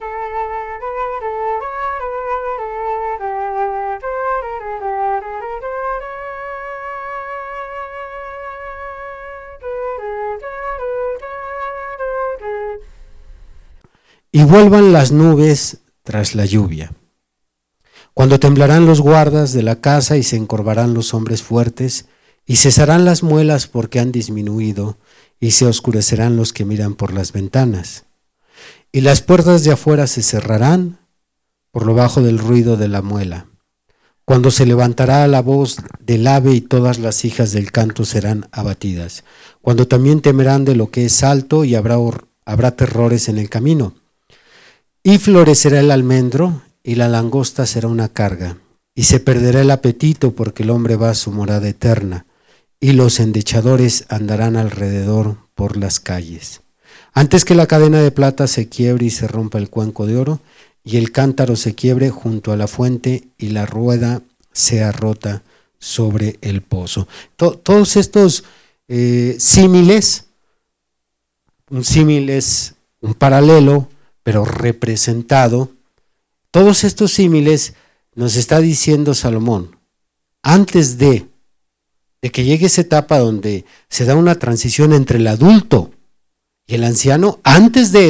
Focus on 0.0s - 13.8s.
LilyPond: \new Staff \with { instrumentName = "flute" } { \time 4/4 \tempo 4 = 150 a'2 b'4 a'4 | cis''4 b'4. a'4. | g'2 c''4 ais'8 gis'8 | g'4 gis'8 ais'8 c''4 cis''4~ |
cis''1~ | cis''1 | b'4 gis'4 cis''4 b'4 | cis''2 c''4 gis'4 | }